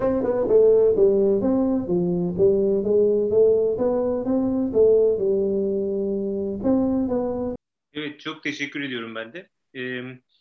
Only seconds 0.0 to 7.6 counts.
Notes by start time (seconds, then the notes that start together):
0.00 C4
0.23 B3
0.47 A3
0.96 G3
1.41 C4
1.87 F3
2.37 G3
2.83 G#3
3.30 A3
3.78 B3
4.24 C4
4.73 A3
5.17 G3
6.63 C4
7.08 B3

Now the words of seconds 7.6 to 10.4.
Evet, çok teşekkür ediyorum ben de. Ee,